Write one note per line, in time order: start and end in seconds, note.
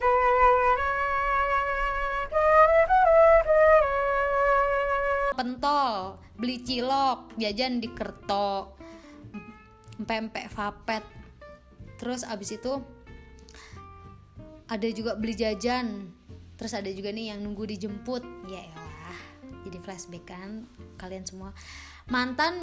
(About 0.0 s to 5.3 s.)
0.00 0.76 B4
0.76 2.28 C#5
2.31 2.66 D#5
2.66 2.85 E5
2.87 3.04 F#5
3.04 3.42 E5
3.45 3.81 D#5
3.81 5.32 C#5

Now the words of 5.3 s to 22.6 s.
pentol beli cilok jajan di kerto pempek vapet. Terus abis itu ada juga beli jajan. Terus ada juga nih yang nunggu dijemput. Ya elah jadi flashback kan kalian semua mantan